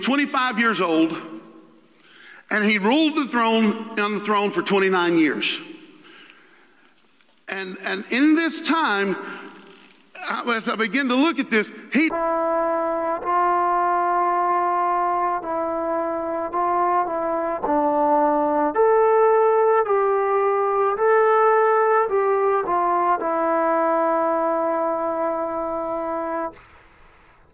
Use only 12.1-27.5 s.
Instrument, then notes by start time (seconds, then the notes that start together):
trombone
12.10 E4
13.22 F4
15.42 E4
16.52 F4
17.05 E4
17.66 D4
18.74 A4
19.85 G4
20.97 A4
22.08 G4
22.66 F4
23.19 E4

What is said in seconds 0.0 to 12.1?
25 years old, and he ruled the throne on the throne for 29 years. And, and in this time, as I begin to look at this, he